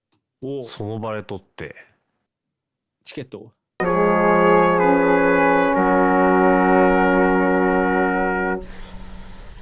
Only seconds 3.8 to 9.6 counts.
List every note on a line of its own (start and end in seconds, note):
3.80 5.70 F3
3.80 5.74 G#4
3.80 4.79 C#5
3.87 4.79 G#3
4.79 8.60 C#4
4.79 5.74 B4
5.74 8.61 F#3
5.74 8.60 F#4
5.74 8.60 A#4